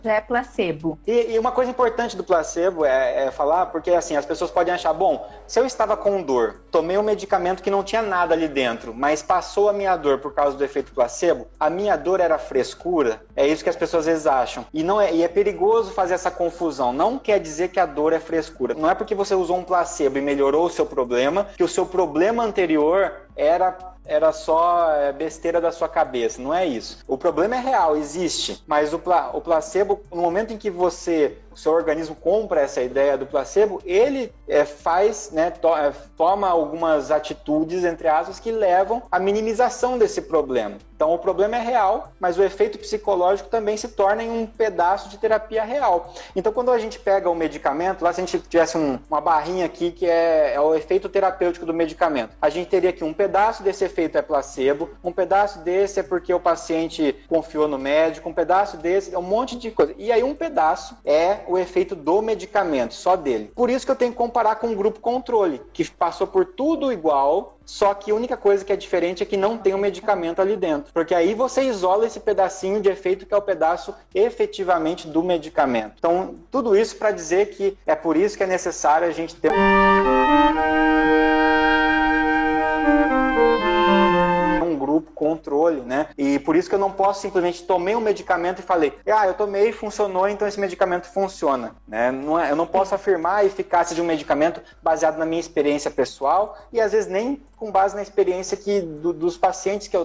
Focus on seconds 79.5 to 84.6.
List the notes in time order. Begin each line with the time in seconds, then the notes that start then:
79.50 G3 G4 D5 A#5
80.03 C4 D#5 A5
80.25 D4 D#4
80.53 D#4 A#4 G5
81.05 D#3
82.54 D#4
82.82 D4
83.08 C4 C5
83.34 A#3
83.58 G#3 F4 A5
83.86 G3
84.09 F3
84.37 D#4